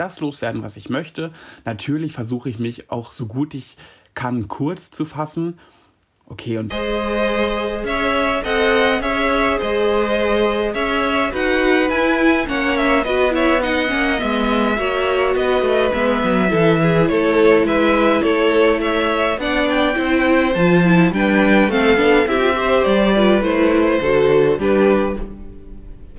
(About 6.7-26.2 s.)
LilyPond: <<
  \new Staff \with { instrumentName = "violin" } { \time 4/4 \tempo 4 = 104 dis''2 e''4 fis''4 | e''4 dis''2 e''4 | fis''4 gis''4 fis''8 e''8 dis''8 e''8 | fis''4 e''2 dis''4 |
e''2 cis''4 e''4 | cis''4 e''4 fis''8 g''4. | a''4 g''4 f''4 e''4 | d''4 c''2 b'4 | }
  \new Staff \with { instrumentName = "violin" } { \time 4/4 c''2 cis''4 dis''4 | cis''4 c''2 cis''4 | b'2 cis''4 b'8 cis''8 | dis''2 cis''4 b'4~ |
b'4 a'8 gis'8 a'4 b'4 | a'4 cis''4 d''4 c''4~ | c''4 b'4 a'4 g'8 c''8~ | c''8 b'4. a'4 g'4 | }
  \new Staff \with { instrumentName = "viola" } { \time 4/4 gis'2. a'4 | gis'1 | fis'4 e'4 cis'4 fis'8 e'8 | dis'8 cis'8 b4 fis'2 |
b4 e'2.~ | e'2 d'4 e'4 | f'8 e'8 d'4 c'8 d'8 e'16 f'16 g'8~ | g'8 f'8 e'4 fis'4 d'4 | }
  \new Staff \with { instrumentName = "cello" } { \time 4/4 gis2 cis'4 c'4 | cis'4 gis2 cis'4 | dis'4 e'4 ais4 b4~ | b8 ais8 gis4 ais4 b8 a8 |
gis8 fis8 e4 a4 gis4 | a2 b4 c'4 | f4 g4 a8 b8 c'4 | g4 a4 d4 g4 | }
>>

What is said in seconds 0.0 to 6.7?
das loswerden, was ich möchte. Natürlich versuche ich mich auch so gut ich kann kurz zu fassen Okay, und